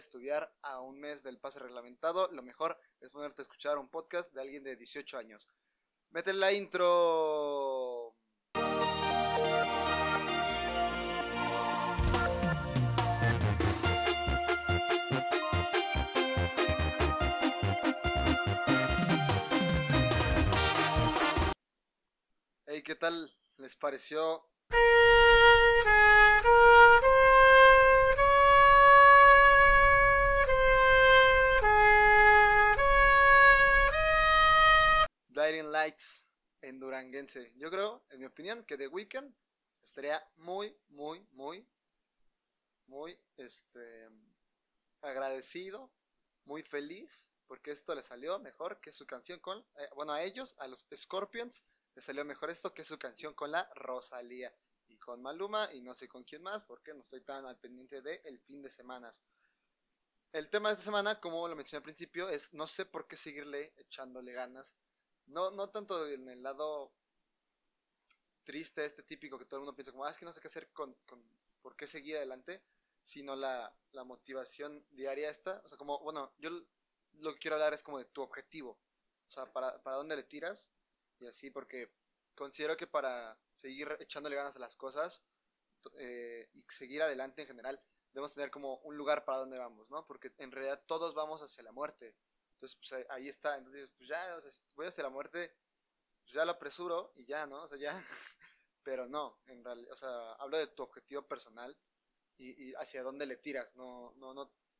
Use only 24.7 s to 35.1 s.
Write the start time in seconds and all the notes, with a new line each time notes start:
24.73 A#4
25.84 G#4
26.44 A#4
27.02 C5
28.16 C#5
30.47 C5
31.62 G#4
32.77 C#5
33.91 D#5